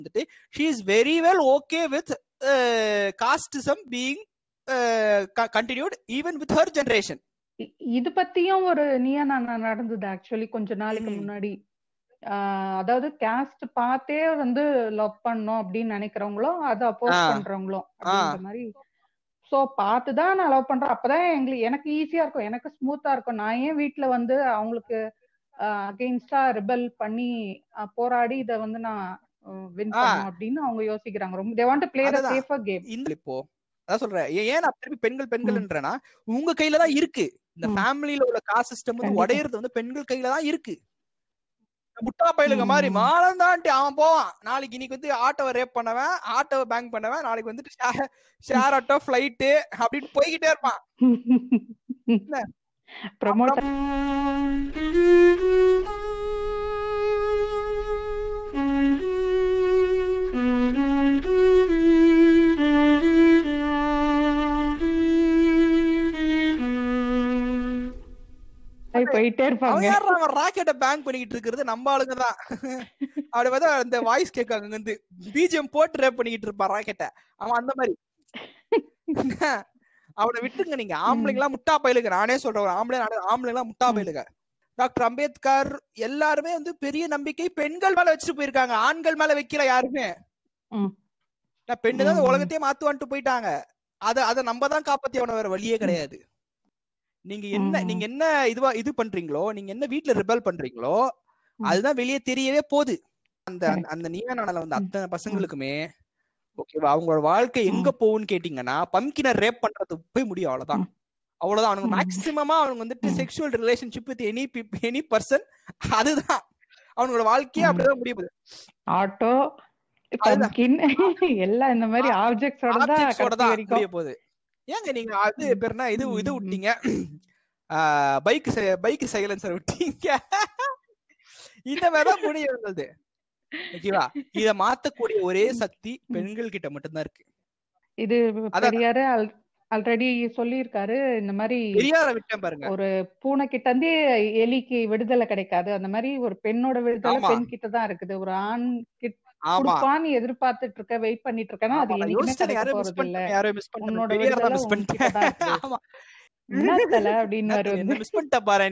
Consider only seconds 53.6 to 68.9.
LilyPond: \new Staff \with { instrumentName = "viola" } { \time 4/4 \tempo 4 = 134 cis'2~ cis'8 dis'8 f'4 | fis'4 gis'2.~ | gis'2. cis'4 | fis'2. b4 |
cis'4 fis'4 e'2 | d'4 e'4 d'2~ | d'4 e'2. | dis'4 b2. | }